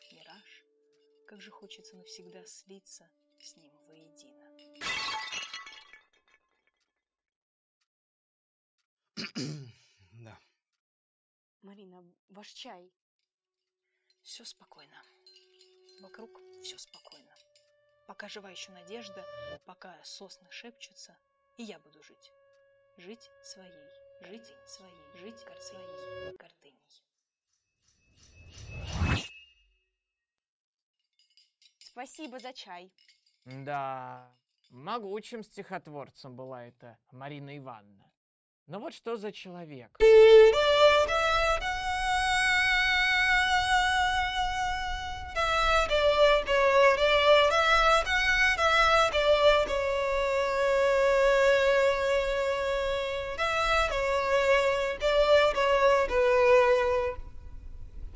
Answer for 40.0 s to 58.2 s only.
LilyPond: \new Staff \with { instrumentName = "violin" } { \time 4/4 \tempo 4 = 112 a'4 d''4 e''4 fis''4~ | fis''1~ | fis''2 e''4 d''4 | cis''4 d''4 e''4 fis''4 |
e''4 d''4 cis''2~ | cis''1~ | cis''4 e''4 cis''2 | d''4 cis''4 b'2 | }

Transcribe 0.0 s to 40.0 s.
мираж. Как же хочется навсегда слиться с ним воедино. да. Марина, ваш чай. Все спокойно. Вокруг все спокойно. Пока жива еще надежда, пока сосны шепчутся, и я буду жить. Жить своей, жить своей, жить своей гордыней. Спасибо за чай. Да, могучим стихотворцем была эта Марина Ивановна. Но вот что за человек,